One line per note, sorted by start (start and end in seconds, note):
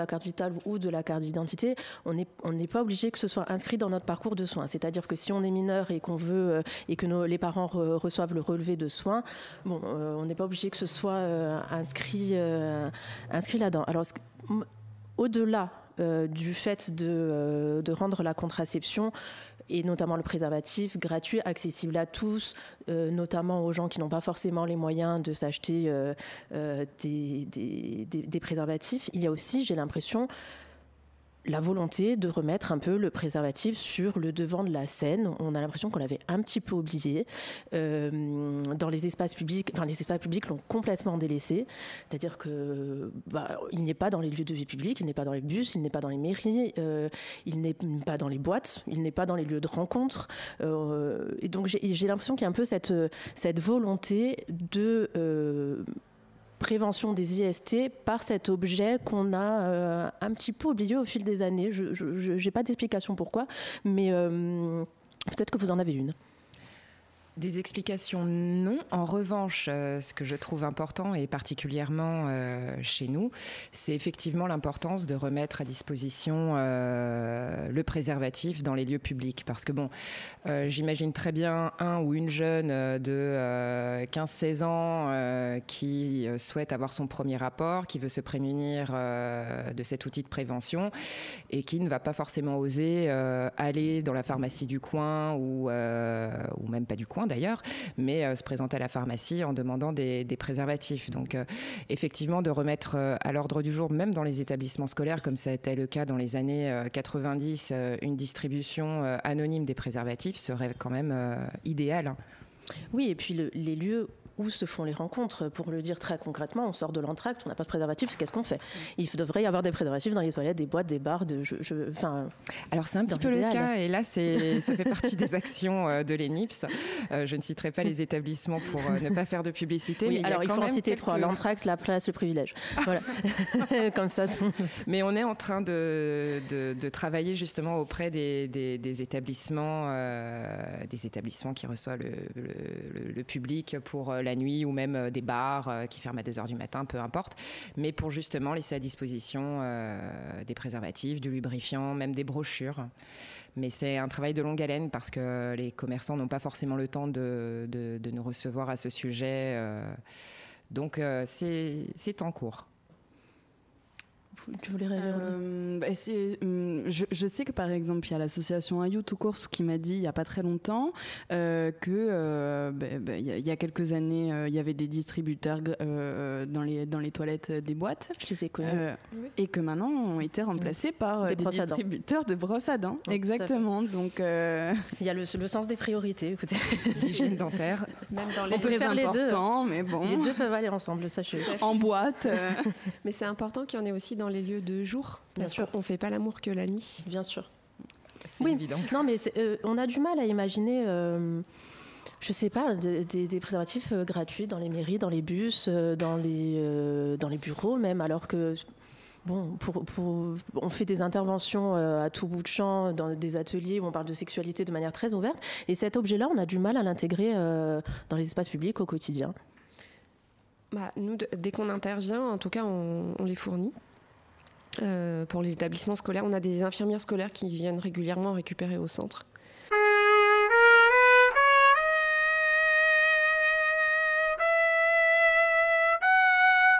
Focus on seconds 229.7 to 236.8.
229.71 230.49 G#4
230.49 230.90 A#4
230.90 231.30 B4
231.34 231.74 C#5
231.74 234.38 D#5
234.38 236.00 E5
236.01 236.79 F#5